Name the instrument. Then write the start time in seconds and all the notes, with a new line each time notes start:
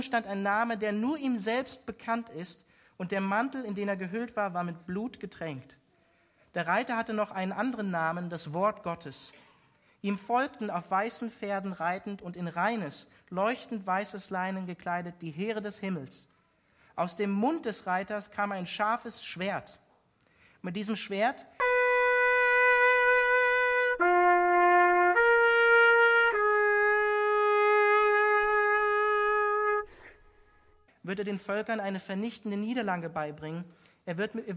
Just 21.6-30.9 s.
trumpet
21.60 B4
24.00 F4
25.15 A#4
26.33 G#4